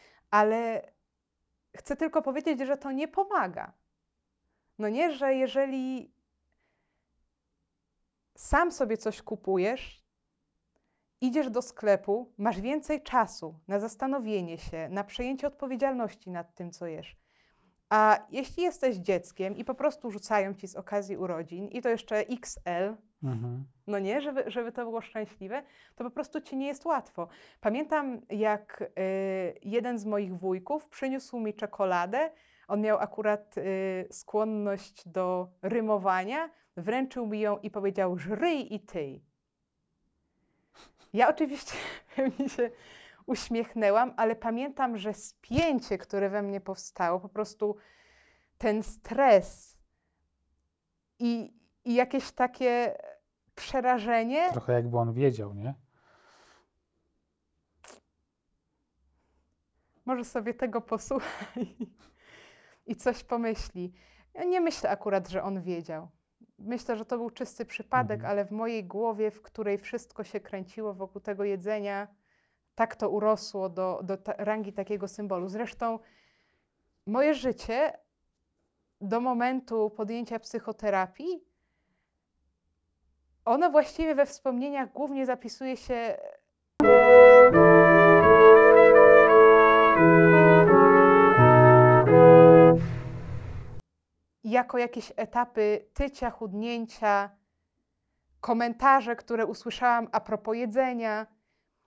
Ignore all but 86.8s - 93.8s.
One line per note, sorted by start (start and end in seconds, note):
86.80 87.50 G#3
86.80 87.53 B3
86.80 87.53 B4
86.80 87.52 E5
87.51 88.21 E3
87.51 90.31 E4
87.51 87.88 A4
87.51 88.21 D5
87.90 88.25 G#4
88.21 89.96 A3
88.21 88.60 A4
88.21 88.55 C#5
88.55 89.25 B4
88.55 88.72 D5
88.75 88.93 E5
88.94 89.28 D5
89.25 89.95 A4
89.25 89.95 C#5
89.95 90.65 E3
89.95 91.36 G#4
89.95 90.65 B4
90.31 90.66 D#4
90.66 91.36 F#3
90.66 91.36 C#4
90.66 92.06 A4
91.36 92.06 B2
91.36 92.06 D#4
91.36 92.06 F#4
92.06 92.76 E3
92.06 92.77 B3
92.06 92.80 E4
92.06 92.76 G#4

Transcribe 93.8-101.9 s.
jako jakieś etapy tycia, chudnięcia, komentarze, które usłyszałam a propos jedzenia.